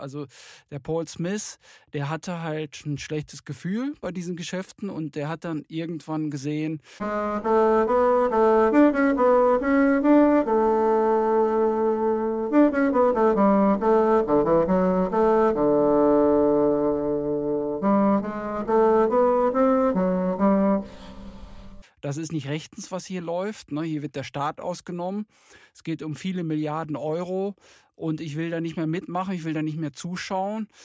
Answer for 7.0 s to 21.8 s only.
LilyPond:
\new Staff \with { instrumentName = "bassoon" } { \time 4/4 \tempo 4 = 139 gis4 a4 b4 a4 | d'8 cis'8 b4 cis'4 d'4 | a1~ | a8. d'8 cis'8 b8 a8 g4 a16~ |
a8. d8 e8 fis4 a4 d16~ | d1~ | d4 g4 gis4 a4 | b4 c'4 fis4 g4 | }